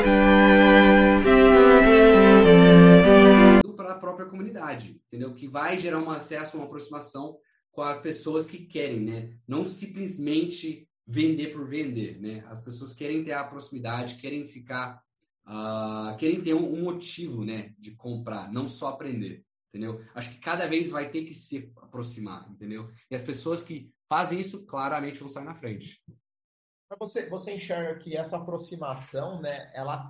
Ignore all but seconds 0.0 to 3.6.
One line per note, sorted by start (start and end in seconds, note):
0.00 1.23 G3
0.00 1.24 D4
0.00 1.20 B4
0.00 1.25 G5
1.23 3.03 C4
1.23 1.53 C4
1.23 1.82 G4
1.23 2.44 E5
1.53 1.83 B3
1.84 2.14 A3
1.84 3.04 A4
2.14 2.44 G3
2.44 3.04 F3
2.44 3.61 D5
3.03 3.61 G3
3.03 3.61 B3
3.03 3.34 G4
3.36 3.61 F4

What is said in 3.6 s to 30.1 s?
para a própria comunidade, entendeu? Que vai gerar um acesso, uma aproximação com as pessoas que querem, né? Não simplesmente vender por vender, né? As pessoas querem ter a proximidade, querem ficar, uh, querem ter um, um, motivo, né, de comprar, não só aprender, entendeu? Acho que cada vez vai ter que se aproximar, entendeu? E as pessoas que fazem isso claramente vão sair na frente. Você, você enxerga que essa aproximação, né, ela